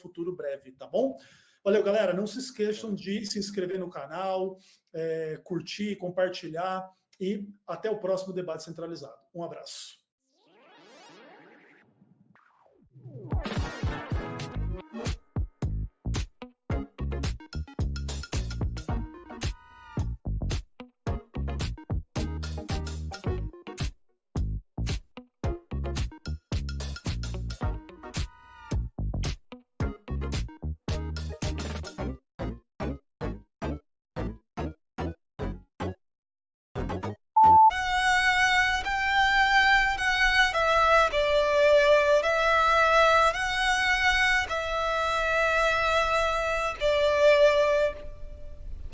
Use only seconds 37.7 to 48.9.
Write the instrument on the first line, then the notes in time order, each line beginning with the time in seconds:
violin
37.70 F#5
38.84 G5
39.97 F#5
40.53 E5
41.11 D5
42.22 E5
43.33 F#5
44.49 E5
46.80 D5